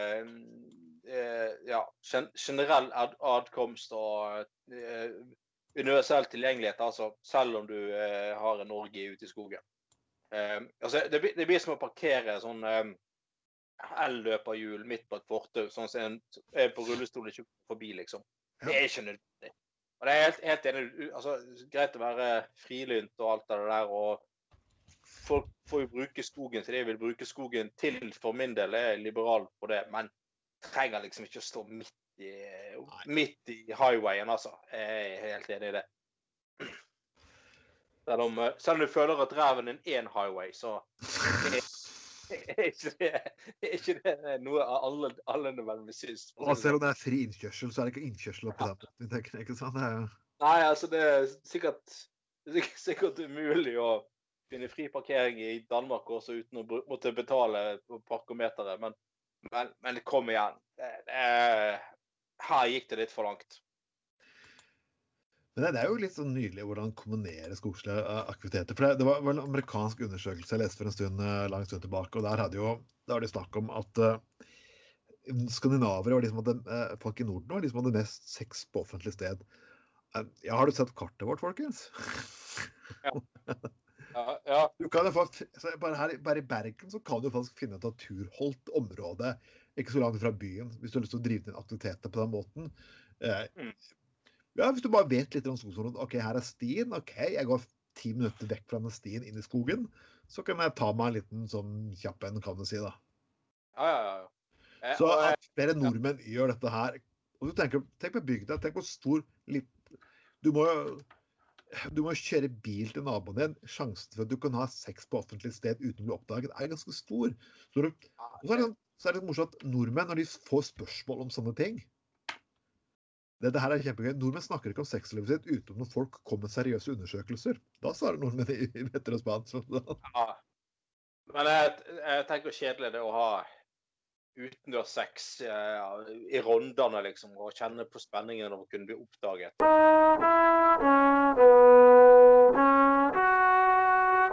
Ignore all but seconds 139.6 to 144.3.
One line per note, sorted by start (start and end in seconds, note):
139.60 140.19 D#4
140.20 140.79 E4
140.79 141.35 C#4
141.35 142.53 B3
142.54 143.13 C#4
143.13 144.31 F#4